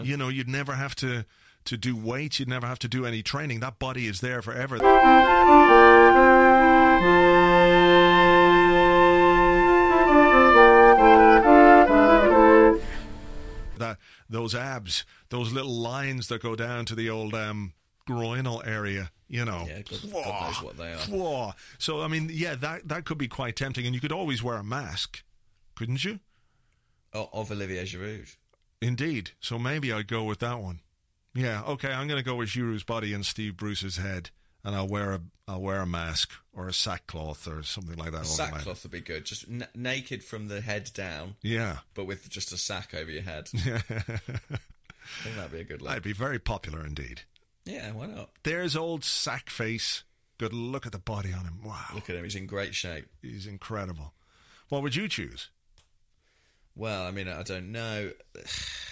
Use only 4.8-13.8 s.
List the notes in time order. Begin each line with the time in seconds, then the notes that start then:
4.80 E4 G4 C5 G5
4.99 C4 E4
5.22 F4 A5
5.45 D4 D5
5.67 A#3 G5
6.13 C4 C5
6.56 E4
6.99 F3 F4 A5
9.63 F4
9.89 E4
10.06 D4 D5
10.31 C4
10.52 A#3 G5
10.97 A3 E4 C5
11.17 B4
11.41 D4 F4 A4 F5
11.85 G#3 D4 B4 E5
12.07 E4
12.20 F4 D5
12.29 A3 E4 A4 C5